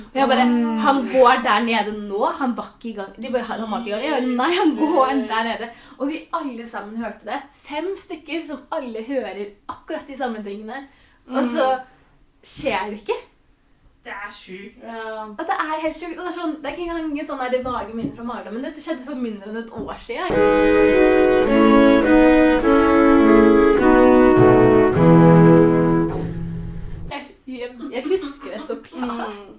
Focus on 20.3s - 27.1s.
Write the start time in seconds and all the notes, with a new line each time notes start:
20.30 G#3 D#4 G#4 B4
20.89 F#4
21.45 A3 C#4 E4 C#5
22.02 B3 D#4 B4
22.61 C#4 E4 A4
23.18 A3 G#4
23.78 B3 D#4 F#4
24.36 B2 A3
24.92 E3 G#3 B3 E4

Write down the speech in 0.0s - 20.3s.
Og jeg bare 'Han går der nede nå. Han var ikke i gang.' De bare 'Han var ikke i gang.' Jeg bare 'Nei, han går der nede.' Og vi alle sammen hørte det. Fem stykker som alle hører akkurat de samme tingene. Og så skjer det ikke. Det er sjukt. Ja. At det er helt sjukt. og Det er, sånn, det er ikke engang sånn der det vage minnet fra Marla, men dette skjedde for mindre enn et år siden.